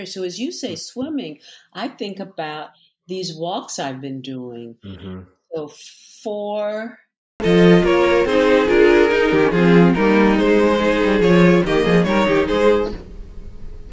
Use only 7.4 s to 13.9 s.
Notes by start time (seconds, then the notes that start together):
7.40 F3 F4 A4 D#5
7.83 A#3 A#4 C#5
8.25 C4 D#4 G#4 C5
8.66 D4 F4 A#4
9.10 D#4
9.31 D#3 G4
9.42 C#4
9.50 F3 C4 F4 G#4
9.94 G3 A#3 D#4 A#4
10.36 G#3 C5
10.78 D#4 G#4
11.03 G3
11.19 F3 F4 C#5
11.64 D#3 A#3 G4 D#5
11.84 F3 G#4
12.04 G3 D#4 A#4 C#5
12.27 D#3 G4
12.48 G#3 G#4 C5